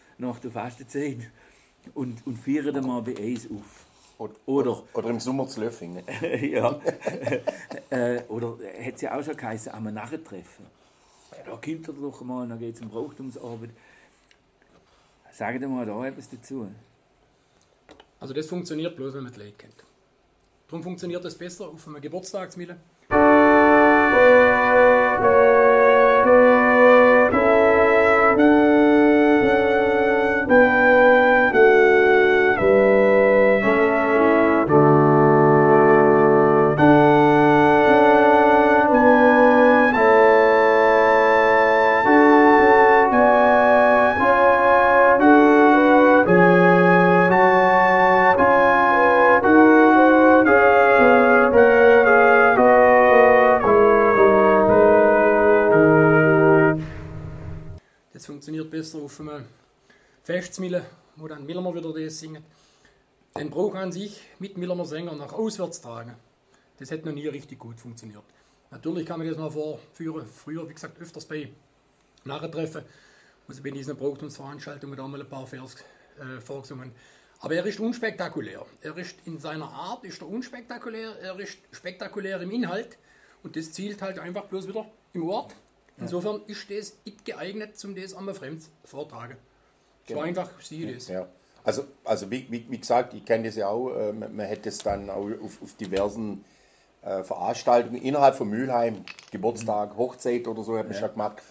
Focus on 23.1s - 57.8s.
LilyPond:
<<
  \new Staff \with { instrumentName = "trumpet" } { \time 4/4 \tempo 4 = 57 d''2 cis''4 d''4 | e''4 fis''2 g''4 | fis''4 e''2 d''4~ | d''4 fis''2 gis''4 |
a''2. gis''4~ | gis''4 fis''4 gis''4 a''4 | gis''4 fis''4 f''4 fis''8 f''8 | dis''4 cis''4 b'4 ais'4 | }
  \new Staff \with { instrumentName = "horn" } { \time 4/4 a'4 b'4 cis''4 b'4 | a'2. b'4 | fis'4 b'4 a'8 e'8 fis'4~ | fis'4 a'2 b'4 |
cis''2 a'4 d''4 | cis''4 a'8 b'8 cis''2~ | cis''8 b'8 ais'8 c''8 cis''2 | b'4 ais'4. gis'4 g'8 | }
  \new Staff \with { instrumentName = "trombone" } { \time 4/4 fis'1 | e'4 d'2.~ | d'2 cis'4 a4~ | a4 d'2. |
e'2 fis'2 | f'4 fis'4 gis'4 fis'4 | f'4 fis'4 gis'4 ais'8 gis'8 | fis'4 e'8 dis'2~ dis'8 | }
  \new Staff \with { instrumentName = "tuba" } { \time 4/4 d'4 b4 ais4 b4 | cis'4 d'4 cis'4 b4 | a4 g4 a4 d4~ | d4 d'4 cis'4 b4 |
a2 d'8 cis'8 b4 | cis'4 d'4 f4 fis4 | cis'4 dis'4 cis'8 b8 ais4 | b8 ais8 gis8 g8 gis4 dis4 | }
>>